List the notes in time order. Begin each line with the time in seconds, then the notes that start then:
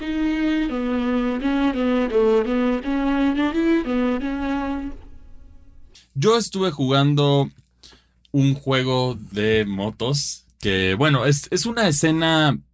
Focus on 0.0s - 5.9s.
0.00 D#4
0.69 B3
1.41 C#4
1.74 B3
2.10 A3
2.45 B3
2.83 C#4
3.36 D4
3.52 E4
3.85 B3
4.20 C#4